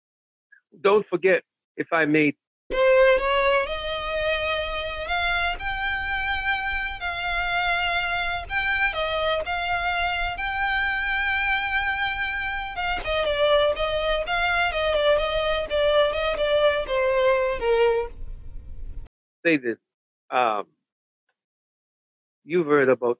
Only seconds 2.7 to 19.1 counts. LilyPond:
\new Staff \with { instrumentName = "violin" } { \time 4/4 \tempo 4 = 125 c''4 cis''4 dis''2~ | dis''4 f''4 g''2~ | g''4 f''2. | g''4 dis''4 f''2 |
g''1~ | g''4 f''8 dis''8 d''4 dis''4 | f''4 dis''8 d''8 dis''4 d''4 | dis''8 d''4 c''4. ais'4 | }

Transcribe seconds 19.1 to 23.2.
say this, um, you've heard about